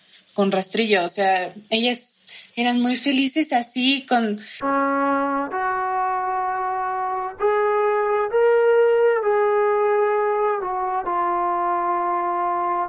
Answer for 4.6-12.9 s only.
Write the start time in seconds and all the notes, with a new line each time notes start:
4.61 C#4
5.51 F#4
7.39 G#4
8.30 A#4
9.22 G#4
10.60 F#4
11.05 F4